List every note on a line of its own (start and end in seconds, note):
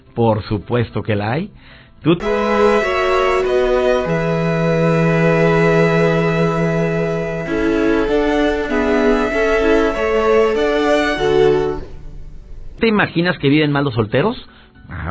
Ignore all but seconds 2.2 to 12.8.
2.20 2.82 G#3
2.20 2.81 G#4
2.20 2.83 B4
2.20 3.45 E5
2.81 3.44 A#3
2.81 4.04 F#4
2.81 3.43 C#5
3.43 4.05 B3
3.43 7.45 B4
3.43 4.07 D#5
4.04 7.45 E3
4.04 7.44 G#4
4.04 8.07 E5
7.46 8.07 C#4
7.46 8.08 E4
7.46 8.69 A4
8.07 8.69 D4
8.07 9.32 D4
8.07 8.69 F#5
8.69 9.31 B3
8.69 9.31 G#4
8.69 10.54 E5
9.31 9.61 C#4
9.31 9.94 C#4
9.31 9.94 A4
9.61 9.92 E4
9.94 10.55 A3
9.94 11.15 A4
9.94 10.55 C#5
10.54 11.17 D4
10.54 11.17 D5
10.54 11.77 F#5
11.15 11.79 D3
11.15 11.77 F#4
11.15 11.79 A4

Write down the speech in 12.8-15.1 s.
te imaginas que viven mal los solteros? Ah,